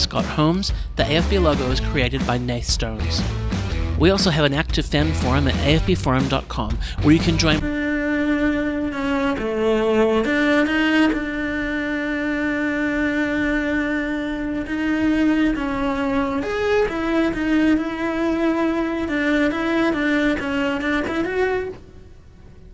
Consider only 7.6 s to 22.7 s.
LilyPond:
\new Staff \with { instrumentName = "cello" } { \time 4/4 \tempo 4 = 136 d'2. cis'4 | a2 d'4 dis'4 | d'1~ | d'1 |
dis'2 cis'2 | gis'4 e'4 dis'4 e'4~ | e'2 d'4 e'4 | d'4 cis'4 d'8 e'8 fis'4 | }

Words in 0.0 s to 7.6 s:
Scott Holmes, the AFB logo is created by Nath Stones. We also have an active fan forum at afbforum.com where you can join